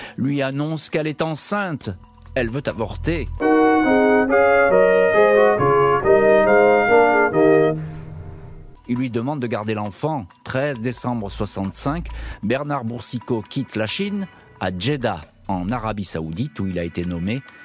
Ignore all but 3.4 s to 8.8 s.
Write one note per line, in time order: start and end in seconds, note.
3.40 3.83 D#4
3.40 3.84 F#4
3.40 3.84 A#4
3.40 4.27 F#5
3.84 4.27 C4
3.84 4.27 D#4
3.84 4.27 G#4
4.27 4.69 C#4
4.27 4.70 G#4
4.27 5.14 C#5
4.27 4.71 F5
4.69 5.12 F#3
4.69 5.13 A#4
4.69 5.58 D#5
5.13 5.57 G#3
5.13 5.35 G#4
5.13 5.58 C5
5.35 5.57 F#4
5.58 6.02 C#3
5.58 6.01 F4
5.58 6.01 G#4
5.58 6.02 C#5
6.03 6.45 G3
6.03 6.88 D#4
6.03 6.44 A#4
6.03 6.46 D#5
6.44 6.87 G#3
6.44 6.87 C5
6.44 7.32 F5
6.87 7.31 A#3
6.87 7.31 D4
6.87 7.10 A#4
7.11 7.31 G#4
7.31 7.74 D#3
7.31 7.75 A#3
7.31 7.75 G4
7.31 7.76 D#5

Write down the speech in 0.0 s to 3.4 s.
lui annonce qu'elle est enceinte. Elle veut avorter.